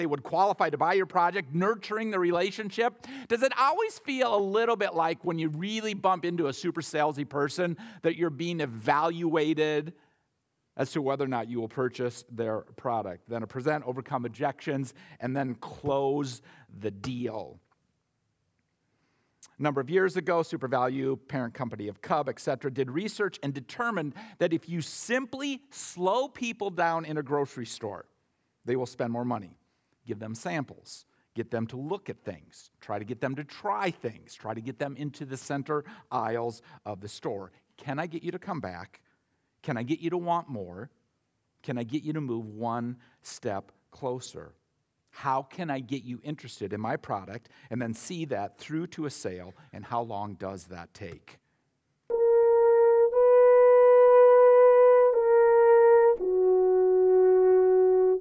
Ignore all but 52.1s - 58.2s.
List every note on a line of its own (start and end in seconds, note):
52.10 53.12 A#4
53.12 55.13 B4
55.13 56.15 A#4
56.19 58.20 F#4